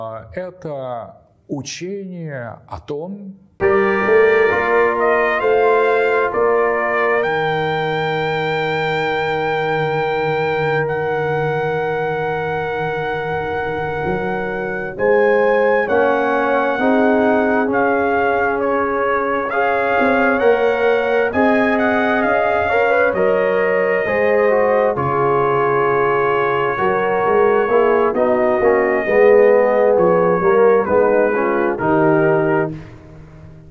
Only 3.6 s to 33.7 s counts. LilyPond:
<<
  \new Staff \with { instrumentName = "trumpet" } { \time 4/4 \tempo 4 = 66 d''4. dis''8 f''4 d''4 | g''1 | fis''1~ | fis''8 gis''4 fis''2 f''8~ |
f''8 cis''4 f''4 fis''4 gis''8 | fis''8 f''4 dis''2 cis''8~ | cis''2. dis''4~ | dis''4 cis''4 b'4 ais'4 | }
  \new Staff \with { instrumentName = "horn" } { \time 4/4 ais'2 c''4 ais'4~ | ais'1~ | ais'1~ | ais'8 c''4 cis''4 gis'4.~ |
gis'4. cis''2 dis''8~ | dis''4 cis''4. c''4 gis'8~ | gis'4. ais'4 gis'8 fis'4 | gis'4. ais'8 dis'8 f'8 g'4 | }
  \new Staff \with { instrumentName = "trombone" } { \time 4/4 g'4 f'2. | dis'1~ | dis'1~ | dis'4. cis'4 dis'4 cis'8~ |
cis'4. gis'4 ais'4 gis'8~ | gis'4 ais'16 b'16 ais'4 gis'8 fis'8 f'8~ | f'4. fis'4 e'8 dis'8 cis'8 | b4. ais8 b8 cis'8 dis'4 | }
  \new Staff \with { instrumentName = "tuba" } { \time 4/4 g8 a8 ais4 a4 ais4 | dis1~ | dis2.~ dis8 fis8~ | fis8 gis4 ais4 c'4 cis'8~ |
cis'2 c'8 ais4 c'8~ | c'8 cis'4 fis4 gis4 cis8~ | cis4. fis8 gis8 ais8 b8 ais8 | gis4 f8 g8 gis4 dis4 | }
>>